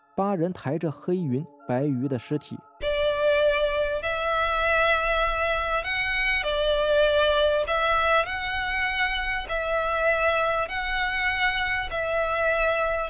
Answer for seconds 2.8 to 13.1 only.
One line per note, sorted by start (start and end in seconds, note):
2.82 4.02 D5
4.02 5.83 E5
5.83 6.43 F#5
6.43 7.64 D5
7.67 8.25 E5
8.25 9.46 F#5
9.48 10.68 E5
10.68 11.89 F#5
11.90 13.10 E5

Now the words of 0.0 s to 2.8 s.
八人抬着黑云、白鱼的尸体